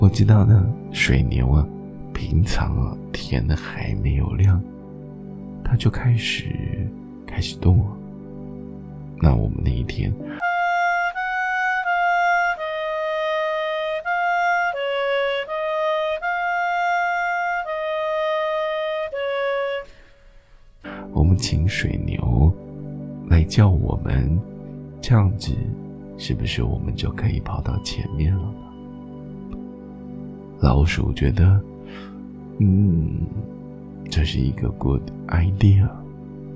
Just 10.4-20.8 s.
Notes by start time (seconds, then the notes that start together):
10.40 F5
11.13 F#5
11.84 F5
12.56 D#5
14.04 F5
14.73 C#5
15.46 D#5
16.20 F5
17.65 D#5
19.11 C#5